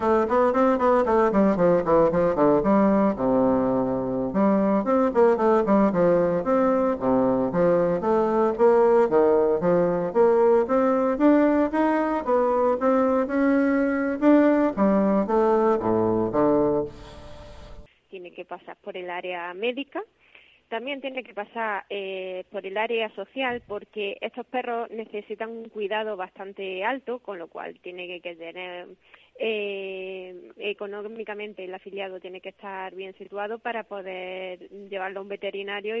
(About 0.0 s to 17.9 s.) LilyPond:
\new Staff \with { instrumentName = "bassoon" } { \time 4/4 \tempo 4 = 114 a8 b8 c'8 b8 a8 g8 f8 e8 | f8 d8 g4 c2~ | c16 g4 c'8 ais8 a8 g8 f8.~ | f16 c'4 c4 f4 a8.~ |
a16 ais4 dis4 f4 ais8.~ | ais16 c'4 d'4 dis'4 b8.~ | b16 c'4 cis'4.~ cis'16 d'4 | g4 a4 a,4 d4 | }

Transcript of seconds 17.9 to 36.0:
tiene que pasar por el área médica, también tiene que pasar eh, por el área social porque estos perros necesitan un cuidado bastante alto, con lo cual tiene que, tener eh, económicamente el afiliado tiene que estar bien situado para poder llevarlo a un veterinario